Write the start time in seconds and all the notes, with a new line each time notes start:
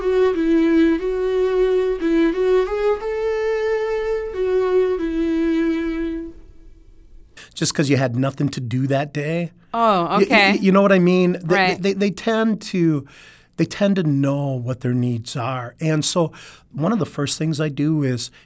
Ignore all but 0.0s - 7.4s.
0.00 F#4
0.34 E4
0.98 F#4
2.00 E4
2.33 F#4
2.66 G#4
3.00 A4
4.33 F#4
4.98 E4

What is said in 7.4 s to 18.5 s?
just because you had nothing to do that day. oh, okay. you know what I mean? They, Right. they, they tend to they tend to know what their needs are. And so one of the first things I do is